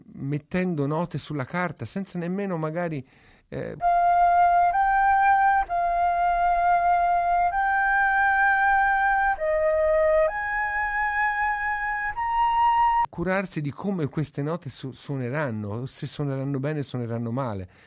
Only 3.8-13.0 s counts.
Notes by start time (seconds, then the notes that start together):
3.80 F5
4.72 G5
5.68 F5
7.51 G5
9.37 D#5
10.27 G#5
12.15 A#5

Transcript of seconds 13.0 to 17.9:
curarsi di come queste note su- suoneranno, se suoneranno bene o suoneranno male.